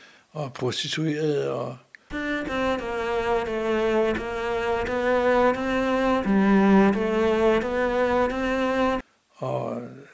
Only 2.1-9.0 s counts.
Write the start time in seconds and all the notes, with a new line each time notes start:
2.11 D4
2.48 C4
2.79 A#3
3.46 A3
4.17 A#3
4.87 B3
5.54 C4
6.24 G3
6.93 A3
7.62 B3
8.30 C4